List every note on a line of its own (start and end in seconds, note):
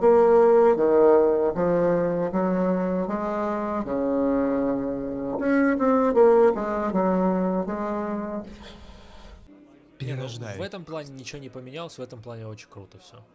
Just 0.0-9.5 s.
0.00 0.76 A#3
0.76 1.52 D#3
1.54 2.31 F3
2.31 3.07 F#3
3.07 3.84 G#3
3.84 5.38 C#3
5.38 5.77 C#4
5.78 6.14 C4
6.14 6.52 A#3
6.55 6.92 G#3
6.92 7.65 F#3
7.65 8.42 G#3